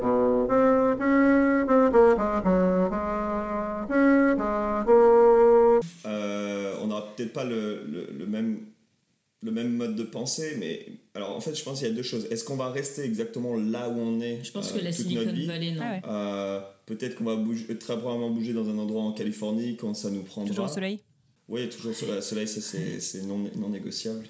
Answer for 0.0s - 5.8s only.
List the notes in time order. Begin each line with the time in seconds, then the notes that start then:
0.00 B2
0.48 C4
0.98 C#4
1.66 C4
1.92 A#3
2.17 G#3
2.44 F#3
2.89 G#3
3.88 C#4
4.37 G#3
4.85 A#3